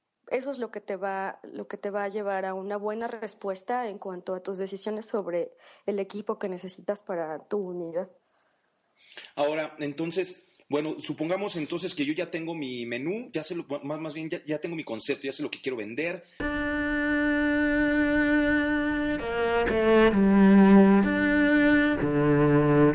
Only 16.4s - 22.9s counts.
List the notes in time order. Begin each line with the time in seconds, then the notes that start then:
16.40 D4
19.19 A#3
19.69 A3
20.12 G3
21.03 D4
22.01 D3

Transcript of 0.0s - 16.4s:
eso es lo que te va lo que te va a llevar a una buena respuesta en cuanto a tus decisiones sobre el equipo que necesitas para tu unidad. Ahora, entonces, bueno, supongamos entonces que yo ya tengo mi menú, ya sé lo, más, más bien ya, tengo mi concepto, ya sé lo que quiero vender,